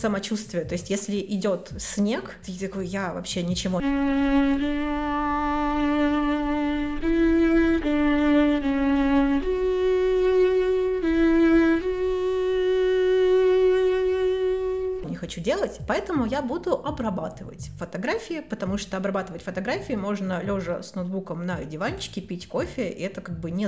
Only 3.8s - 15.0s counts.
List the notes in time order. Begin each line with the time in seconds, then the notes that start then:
3.80 C#4
4.59 D4
7.02 E4
7.83 D4
8.61 C#4
9.42 F#4
11.02 E4
11.80 F#4